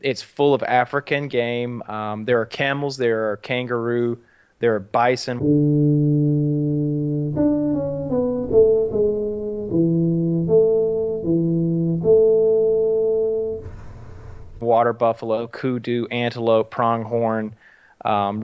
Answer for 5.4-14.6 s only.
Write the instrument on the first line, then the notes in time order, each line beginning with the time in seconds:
tuba
5.40 D3
7.36 D4
7.73 C#4
8.09 B3
8.51 A3
8.91 G#3
9.70 E3
10.47 A3
11.23 E3
12.03 A3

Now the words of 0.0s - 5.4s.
it's full of African game. Um, there are camels, there are kangaroo, there are bison,